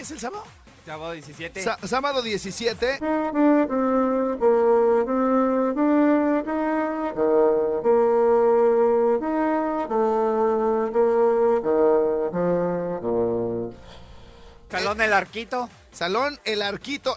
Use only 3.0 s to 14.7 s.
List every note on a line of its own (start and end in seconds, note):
3.00 3.33 D#4
3.33 3.67 D4
3.68 4.37 C4
4.39 5.05 A#3
5.05 5.74 C4
5.74 6.43 D4
6.45 7.14 D#4
7.15 7.82 D#3
7.82 9.20 A#3
9.20 9.88 D#4
9.88 10.92 A3
10.92 11.61 A#3
11.62 12.31 D#3
12.31 13.00 F3
13.00 13.69 A#2